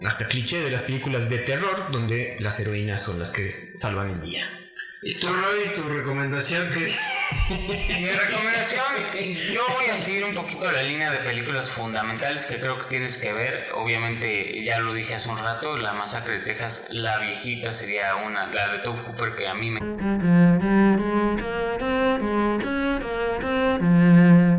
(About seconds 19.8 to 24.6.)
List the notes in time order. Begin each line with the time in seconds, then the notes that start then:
19.80 G#3
20.00 G3
20.21 F3
20.60 G3
20.98 G#3
21.40 A#3
21.79 C4
22.19 G#3
22.63 C#4
23.01 A#3
23.41 C4
23.80 F3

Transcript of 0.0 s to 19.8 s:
hasta cliché de las películas de terror, donde las heroínas son las que salvan el día. ¿Y tú, Roy, tu recomendación que... Mi recomendación, yo voy a seguir un poquito la línea de películas fundamentales que creo que tienes que ver. Obviamente, ya lo dije hace un rato, La Masacre de Texas, la viejita sería una, la de Tom Hooper que a mí me